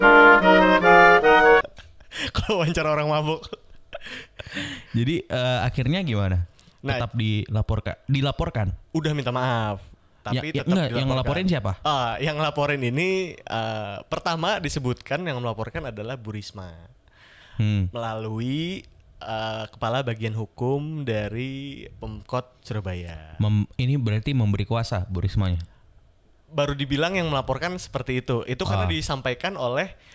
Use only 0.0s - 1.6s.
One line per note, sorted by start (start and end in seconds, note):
0.00 0.40 G#3
0.00 0.41 D4
0.00 0.42 F4
0.00 0.39 A#4
0.39 0.79 F#3
0.39 0.82 D#4
0.39 0.60 A#4
0.39 0.80 D#5
0.60 0.80 C5
0.79 1.20 F3
0.79 1.21 G#4
0.79 1.21 D5
0.79 1.22 F5
1.21 1.61 D#3
1.21 1.61 A#4
1.21 1.43 D#5
1.21 1.61 F#5
1.43 1.61 C#5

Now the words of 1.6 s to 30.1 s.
Kalau wawancara orang mabuk. jadi eh, akhirnya gimana Nah. tetap dilaporkan dilaporkan Udah minta maaf. tapi Ya- ya, tetap enggak, yang dilaporkan. ngelaporin siapa? Ah, yang ngelaporin ini eh, pertama disebutkan yang melaporkan adalah Bu Risma Hmm. melalui eh, kepala bagian hukum dari Pemkot Surabaya. Mem- ini berarti memberi kuasa Bu Rismanya. Baru dibilang yang melaporkan seperti itu. Itu karena Ah. disampaikan oleh